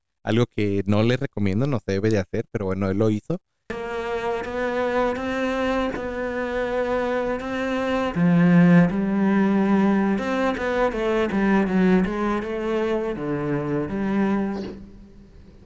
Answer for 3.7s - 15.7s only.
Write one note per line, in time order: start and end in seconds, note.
3.70 4.44 A#3
4.44 5.16 B3
5.16 5.90 C4
5.95 7.40 B3
7.40 8.14 C4
8.15 8.89 F3
8.90 10.18 G3
10.18 10.55 C4
10.57 10.92 B3
10.92 11.29 A3
11.31 11.67 G3
11.67 12.04 F#3
12.05 12.42 G#3
12.42 13.15 A3
13.15 13.88 D3
13.88 14.62 G3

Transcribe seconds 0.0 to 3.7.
algo que no le recomiendo, no se debe de hacer, pero bueno, él lo hizo.